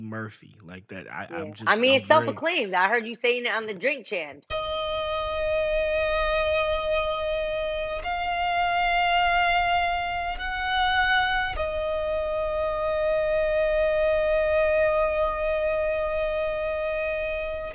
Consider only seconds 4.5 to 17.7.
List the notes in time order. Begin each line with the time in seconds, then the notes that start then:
4.50 D#5
8.03 F5
10.38 F#5
11.56 D#5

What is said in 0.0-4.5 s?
Murphy like that. I, Yeah. I'm just I mean, I'm it's self-proclaimed. I heard you saying it on the Drink Champs.